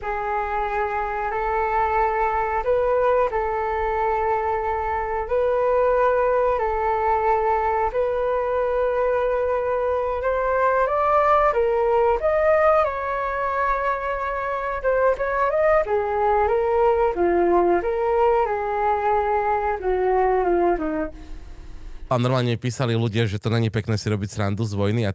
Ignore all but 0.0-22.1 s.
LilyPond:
\new Staff \with { instrumentName = "flute" } { \time 4/4 \tempo 4 = 91 gis'2 a'2 | b'4 a'2. | b'2 a'2 | b'2.~ b'8 c''8~ |
c''8 d''4 ais'4 dis''4 cis''8~ | cis''2~ cis''8 c''8 cis''8 dis''8 | gis'4 ais'4 f'4 ais'4 | gis'2 fis'4 f'8 dis'8 | }